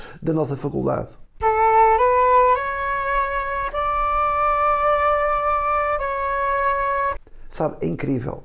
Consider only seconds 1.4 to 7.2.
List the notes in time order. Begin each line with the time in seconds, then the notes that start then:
1.41 A4
1.98 B4
2.55 C#5
3.72 D5
5.98 C#5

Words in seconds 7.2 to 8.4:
Sabe, é incrível.